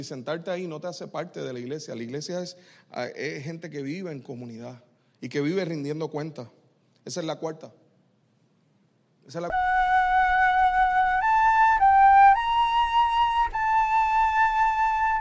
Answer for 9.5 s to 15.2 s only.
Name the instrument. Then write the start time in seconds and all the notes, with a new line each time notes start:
flute
9.50 F#5
11.20 A5
11.79 G5
12.34 A#5
13.52 A5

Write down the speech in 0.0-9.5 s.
y sentarte ahí no te hace parte de la iglesia. La iglesia es, es gente que vive en comunidad y que vive rindiendo cuentas. Esa es la cuarta. Esa es la